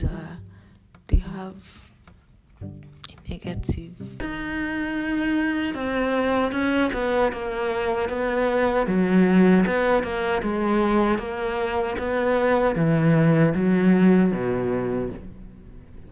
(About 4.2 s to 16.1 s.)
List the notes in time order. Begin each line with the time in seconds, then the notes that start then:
4.20 D#4
5.74 C4
6.51 C#4
6.93 B3
7.32 A#3
8.09 B3
8.86 F#3
9.66 B3
10.03 A#3
10.42 G#3
11.18 A#3
11.98 B3
12.75 E3
13.54 F#3
14.32 B2